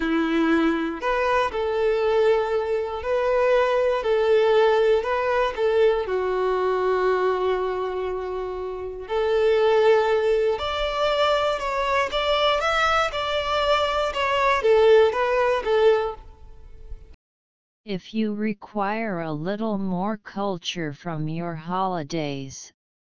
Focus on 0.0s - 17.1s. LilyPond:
\new Staff \with { instrumentName = "violin" } { \time 4/4 \tempo 4 = 119 e'2 b'4 a'4~ | a'2 b'2 | a'2 b'4 a'4 | fis'1~ |
fis'2 a'2~ | a'4 d''2 cis''4 | d''4 e''4 d''2 | cis''4 a'4 b'4 a'4 | }